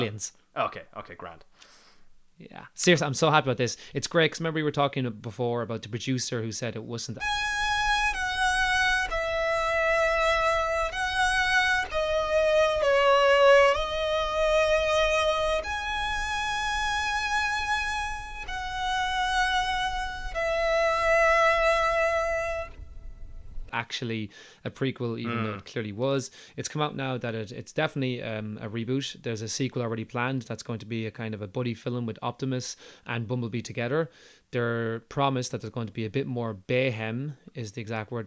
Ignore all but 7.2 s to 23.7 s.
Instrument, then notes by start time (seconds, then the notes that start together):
violin
7.20 G#5
8.13 F#5
9.10 E5
10.91 F#5
11.91 D#5
12.82 C#5
13.74 D#5
15.63 G#5
18.47 F#5
20.33 E5